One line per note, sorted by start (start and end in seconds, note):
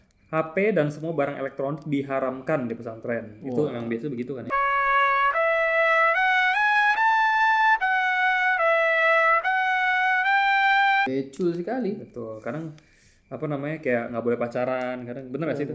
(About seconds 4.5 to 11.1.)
4.50 5.32 C#5
5.33 6.14 E5
6.14 6.54 F#5
6.54 6.95 G#5
6.95 7.78 A5
7.80 8.58 F#5
8.58 9.40 E5
9.43 10.24 F#5
10.24 11.06 G5